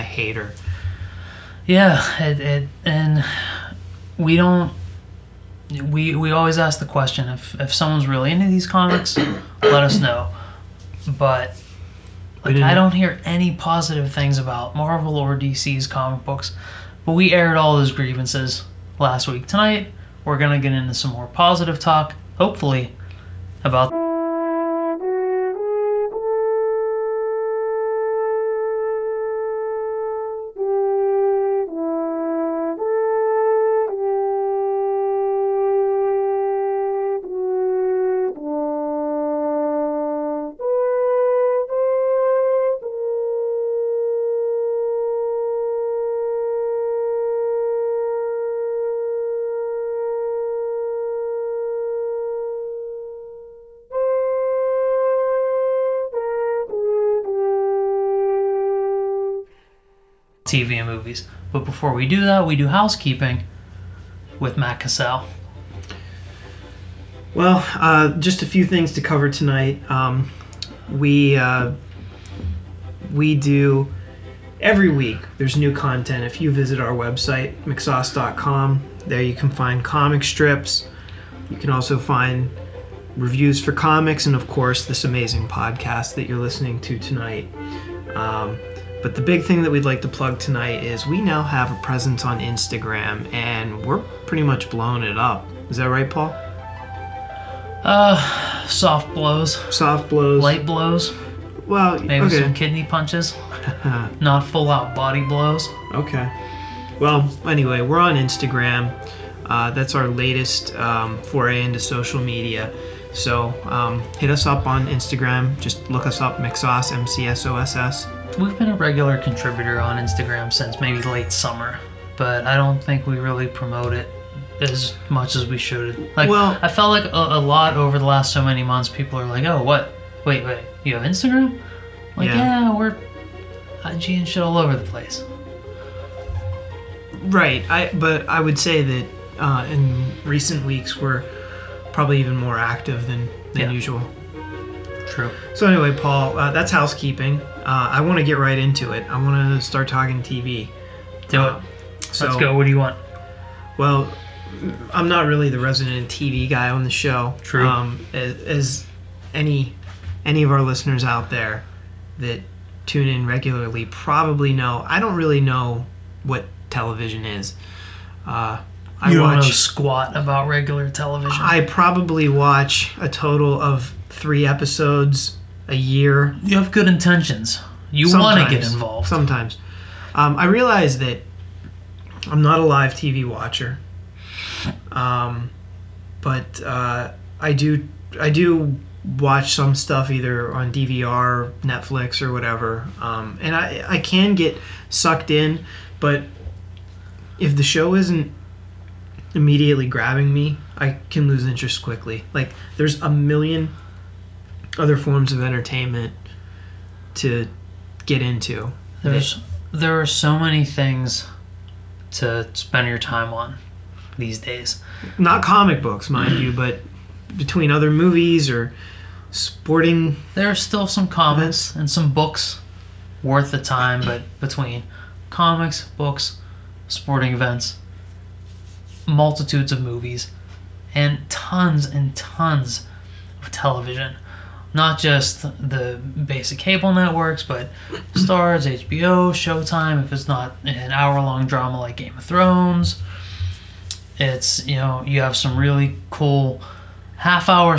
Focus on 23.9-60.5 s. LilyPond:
\new Staff \with { instrumentName = "horn" } { \time 4/4 \tempo 4 = 54 e'4 fis'8 gis'8 a'2~ | a'2 g'4 e'4 | a'4 g'2. | fis'4 d'2 b'4 |
c''4 ais'2.~ | ais'1~ | ais'2. c''4~ | c''4 ais'8 gis'8 g'2 | }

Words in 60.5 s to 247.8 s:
TV and movies. But before we do that, we do housekeeping with Matt Cassell. Well, uh, just a few things to cover tonight. Um, we uh, we do every week. There's new content. If you visit our website mcsauce.com, there you can find comic strips. You can also find reviews for comics, and of course, this amazing podcast that you're listening to tonight. Um, but the big thing that we'd like to plug tonight is we now have a presence on Instagram, and we're pretty much blowing it up. Is that right, Paul? Uh, soft blows. Soft blows. light blows, Well, maybe okay. some kidney punches, not full out body blows. okay. Well, anyway, we're on Instagram. Uh, that's our latest um, foray into social media. So um, hit us up on Instagram. Just look us up, Mixos, M C S O S S. We've been a regular contributor on Instagram since maybe late summer, but I don't think we really promote it as much as we should. Like, Well- I felt like a, a lot over the last so many months. People are like, "Oh, what? Wait, wait, you have Instagram?" Like, Yeah. yeah, we're IG and shit all over the place. Right. I but I would say that uh, in recent weeks we're probably even more active than than Yeah. usual. True. So anyway, Paul, uh, that's housekeeping. Uh, I want to get right into it. I want to start talking TV. Do Uh, it. So, Let's go. What do you want? Well, I'm not really the resident TV guy on the show. True. Um, as, as any any of our listeners out there that tune in regularly probably know, I don't really know what television is. Uh, I you watch. squat about regular television. I probably watch a total of three episodes a year. you have good intentions. You want to get involved. Sometimes. Um, I realize that I'm not a live TV watcher, um, but uh, I do I do watch some stuff either on DVR, Netflix, or whatever, um, and I I can get sucked in, but if the show isn't immediately grabbing me, I can lose interest quickly. Like there's a million other forms of entertainment to get into. There's there are so many things to spend your time on these days. not comic books, mind you, but between other movies or sporting. There are still some comics and some books worth the time, but between comics, books, sporting events, multitudes of movies, and tons and tons of television. Not just the basic cable networks, but Starz, HBO, Showtime, if it's not an hour long drama like Game of Thrones. It's, you know, you have some really cool half hour